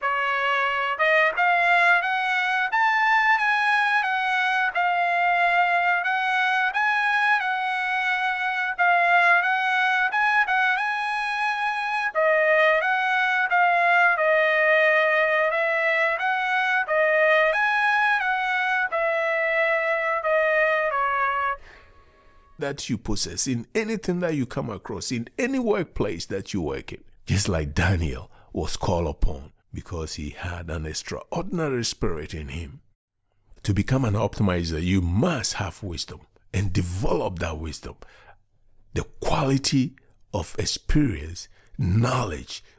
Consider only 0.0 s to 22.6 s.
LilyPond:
\new Staff \with { instrumentName = "trumpet" } { \time 4/4 \tempo 4 = 89 cis''4. dis''8 f''4 fis''4 | a''4 gis''4 fis''4 f''4~ | f''4 fis''4 gis''4 fis''4~ | fis''4 f''4 fis''4 gis''8 fis''8 |
gis''2 dis''4 fis''4 | f''4 dis''2 e''4 | fis''4 dis''4 gis''4 fis''4 | e''2 dis''4 cis''4 | }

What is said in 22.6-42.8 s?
that you possess, in anything that you come across, in any workplace that you work in. Just like Daniel was called upon because he had an extraordinary spirit in him. To become an optimizer, you must have wisdom and develop that wisdom the quality of experience, knowledge,